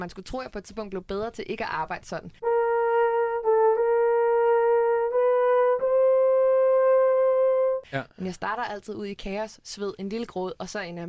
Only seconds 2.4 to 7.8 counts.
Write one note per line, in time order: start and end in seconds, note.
2.42 3.44 A#4
3.44 3.76 A4
3.76 5.11 A#4
5.11 5.79 B4
5.80 7.84 C5